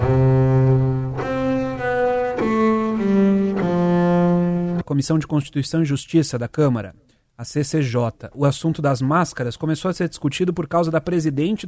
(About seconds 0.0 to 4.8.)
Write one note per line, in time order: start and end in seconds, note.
0.00 1.19 C3
1.21 1.78 C4
1.78 2.38 B3
2.40 2.98 A3
2.98 3.58 G3
3.60 4.80 F3